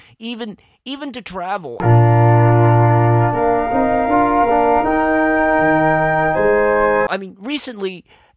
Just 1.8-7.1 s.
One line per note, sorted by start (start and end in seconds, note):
1.80 3.32 A#2
1.80 3.70 D4
1.80 3.32 F4
1.80 3.30 A#4
3.32 3.70 A#3
3.32 6.33 A#4
3.32 4.84 F5
3.71 4.06 C4
3.71 4.08 D#4
4.06 4.42 D4
4.06 4.47 F4
4.42 4.80 A#3
4.49 4.84 D4
4.83 5.58 D#4
4.83 7.07 D#4
4.83 6.33 G5
5.58 6.33 D#3
6.33 7.07 G#3
6.33 7.07 C5
6.33 7.07 G#5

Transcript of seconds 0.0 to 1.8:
Even even to travel.